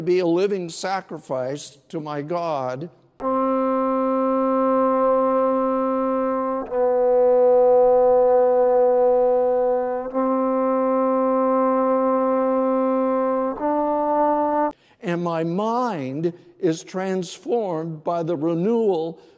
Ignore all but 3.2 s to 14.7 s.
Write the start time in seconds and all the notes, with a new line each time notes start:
3.20 C4
6.66 B3
10.10 C4
13.58 D4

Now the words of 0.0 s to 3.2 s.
be a living sacrifice to my God